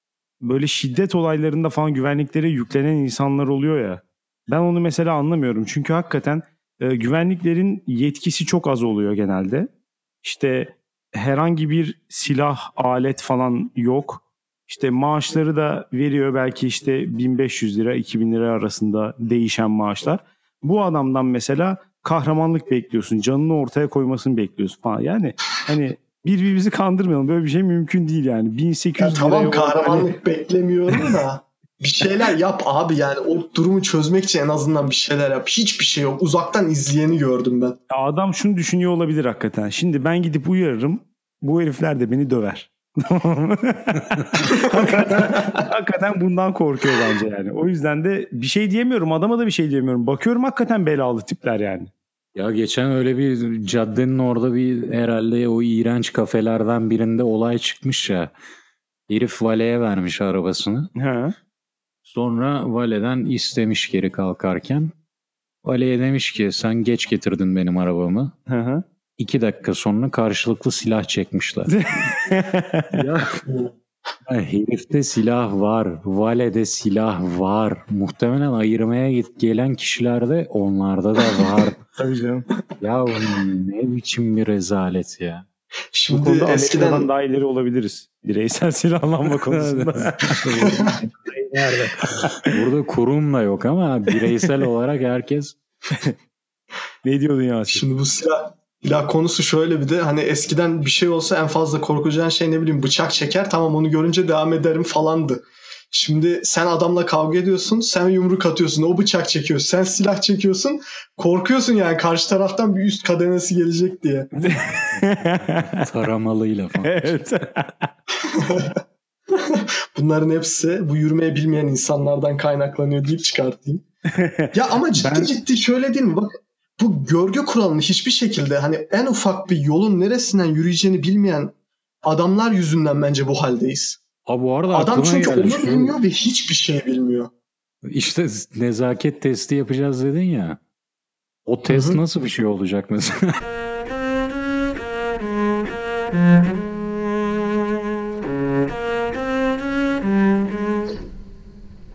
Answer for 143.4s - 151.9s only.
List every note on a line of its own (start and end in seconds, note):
143.40 143.85 A#3
143.89 144.30 C4
144.30 144.75 C#4
144.77 145.20 A#3
145.20 145.64 G#3
145.69 146.12 A#3
146.12 146.45 F3
146.47 146.54 F#3
146.54 148.22 G#3
148.26 148.69 C#3
148.69 149.13 A#3
149.15 149.59 C4
149.59 150.01 C#4
150.01 150.46 G3
150.50 150.95 G#3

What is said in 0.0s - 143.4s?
böyle şiddet olaylarında falan güvenliklere yüklenen insanlar oluyor ya. Ben onu mesela anlamıyorum. Çünkü hakikaten e, güvenliklerin yetkisi çok az oluyor genelde. İşte herhangi bir silah, alet falan yok. İşte maaşları da veriyor belki işte 1500 lira 2000 lira arasında değişen maaşlar. Bu adamdan mesela kahramanlık bekliyorsun. Canını ortaya koymasını bekliyorsun falan. Yani hani birbirimizi kandırmayalım. Böyle bir şey mümkün değil yani. 1800 Ya liraya tamam kahramanlık beklemiyorum da bir şeyler yap abi yani o durumu çözmek için en azından bir şeyler yap. Hiçbir şey yok. Uzaktan izleyeni gördüm ben. Ya Adam şunu düşünüyor olabilir hakikaten. Şimdi ben gidip uyarırım. Bu herifler de beni döver. hakikaten, hakikaten bundan korkuyor bence yani. O yüzden de bir şey diyemiyorum. Adama da bir şey diyemiyorum. Bakıyorum hakikaten belalı tipler yani. Ya geçen öyle bir caddenin orada bir herhalde o iğrenç kafelerden birinde olay çıkmış ya. Herif valeye vermiş arabasını. Ha. Sonra valeden istemiş geri kalkarken. Valeye demiş ki sen geç getirdin benim arabamı. Hı hı. İki dakika sonra karşılıklı silah çekmişler. ya Herifte silah var. Vale'de silah var. Muhtemelen ayırmaya git gelen kişilerde onlarda da var. Tabii canım. ya ne biçim bir rezalet ya. Bu Şimdi konuda eskiden daha ileri olabiliriz. Bireysel silahlanma konusunda. Burada kurum da yok ama bireysel olarak herkes ne diyordun Yasin? Şimdi bu silah, silah konusu şöyle bir de hani eskiden bir şey olsa en fazla korkacağın şey ne bileyim bıçak çeker tamam onu görünce devam ederim falandı. Şimdi sen adamla kavga ediyorsun, sen yumruk atıyorsun, o bıçak çekiyor, sen silah çekiyorsun, korkuyorsun yani karşı taraftan bir üst kademesi gelecek diye. taramalıyla falan. evet. Bunların hepsi bu yürümeyi bilmeyen insanlardan kaynaklanıyor deyip çıkartayım. ya ama ciddi Ben- ciddi şöyle değil mi? Bak bu görgü kuralını hiçbir şekilde hani en ufak bir yolun neresinden yürüyeceğini bilmeyen adamlar yüzünden bence bu haldeyiz. Ha bu arada Adam çünkü onu Şu- bilmiyor ve hiçbir şey bilmiyor. İşte nezaket testi yapacağız dedin ya. O test Hı hı. nasıl bir şey olacak mesela?